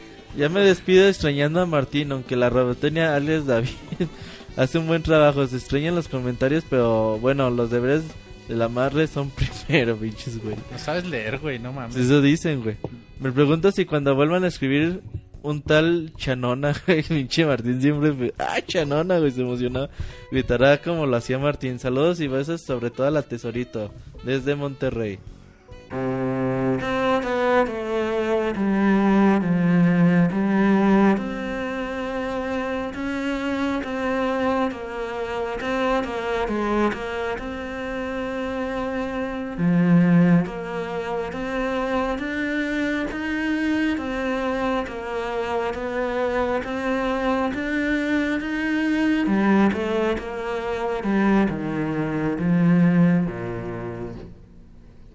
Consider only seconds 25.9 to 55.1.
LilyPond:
\new Staff \with { instrumentName = "cello" } { \time 4/4 \tempo 4 = 68 c4 c'8 b8 a4 g4 | f4 g4 c'2 | cis'4 c'4 ais4 c'8 ais8 | gis8 ais8 c'2~ c'8 f8~ |
f8 ais4 c'4 d'4 dis'8~ | dis'8 c'4 ais4 b4 c'8~ | c'8 d'4 dis'4 g8 a8 ais8~ | ais8 g8 dis4 f4 ais,4 | }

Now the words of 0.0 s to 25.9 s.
ya me despido extrañando a Martín, aunque la robotonia alias David hace un buen trabajo. Se extrañan los comentarios, pero bueno, los deberes de la madre son primero, pinches, güey. No sabes leer, güey, no mames. Eso dicen, güey. Me pregunto si cuando vuelvan a escribir un tal Chanona, pinche Martín siempre, ah, Chanona, güey, se emocionó. Gritará como lo hacía Martín. Saludos y besos sobre todo a la Tesorito, desde Monterrey.